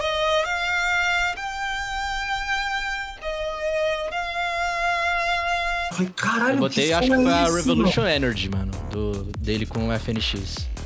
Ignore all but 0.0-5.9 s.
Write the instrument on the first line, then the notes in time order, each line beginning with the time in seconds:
violin
0.00 D#5
0.44 F5
1.36 G5
3.21 D#5
4.11 F5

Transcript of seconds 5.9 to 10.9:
Eu falei, caralho, Eu botei, que acho que foi é a esse, Revolution Energy, mano. Do, dele com o FNX.